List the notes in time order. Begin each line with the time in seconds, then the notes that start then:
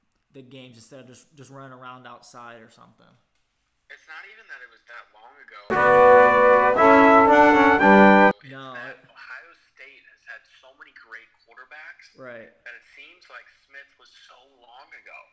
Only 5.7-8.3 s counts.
5.70 B3 F#4 B4 D5
6.75 C#4 E4 A4 E5
7.26 D4 F#5
7.52 C#4
7.79 G3 D4 B4 G5